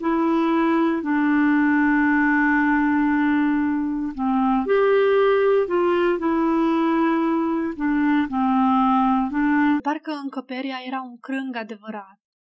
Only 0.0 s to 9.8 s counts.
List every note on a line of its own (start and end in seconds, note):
0.00 1.02 E4
1.02 4.12 D4
4.14 4.66 C4
4.66 5.67 G4
5.67 6.18 F4
6.18 7.74 E4
7.76 8.28 D4
8.28 9.31 C4
9.31 9.80 D4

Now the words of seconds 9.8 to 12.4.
parcă încăperia era un crâng adevărat